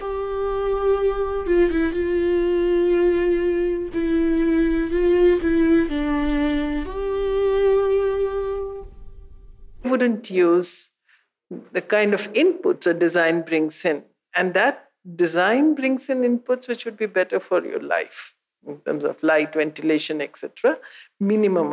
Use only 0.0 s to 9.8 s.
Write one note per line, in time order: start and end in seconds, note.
0.00 1.46 G4
1.46 1.70 F4
1.70 1.92 E4
1.92 3.89 F4
3.93 4.91 E4
4.91 5.40 F4
5.41 5.88 E4
5.88 6.85 D4
6.85 8.82 G4